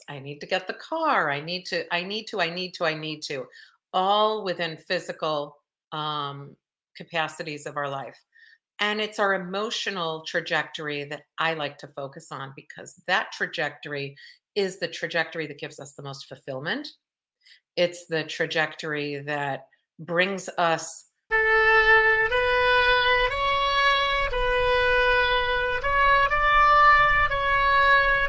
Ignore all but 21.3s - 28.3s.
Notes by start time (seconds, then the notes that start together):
21.30 A4
22.30 B4
23.30 C#5
24.31 B4
25.82 C#5
26.30 D5
27.30 C#5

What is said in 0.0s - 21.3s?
I need to get the car. I need to, I need to, I need to, I need to, all within physical um, capacities of our life. And it's our emotional trajectory that I like to focus on because that trajectory is the trajectory that gives us the most fulfillment. It's the trajectory that brings us